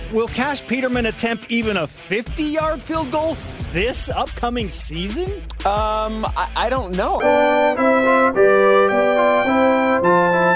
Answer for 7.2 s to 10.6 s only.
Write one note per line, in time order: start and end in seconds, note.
7.20 7.77 B3
7.20 7.75 D4
7.20 7.76 D5
7.20 7.76 G5
7.75 8.33 C4
7.75 8.03 E4
7.75 8.33 C5
7.75 8.32 E5
8.05 8.33 F4
8.34 8.91 G3
8.34 9.16 G4
8.34 8.90 B4
8.34 8.88 D5
8.88 9.44 B3
8.88 9.45 D5
8.88 10.00 G5
9.16 9.44 F4
9.44 10.00 C4
9.44 10.03 E4
9.44 10.56 C5
10.01 10.56 F3
10.01 10.31 F4
10.01 10.56 A5
10.31 10.56 E4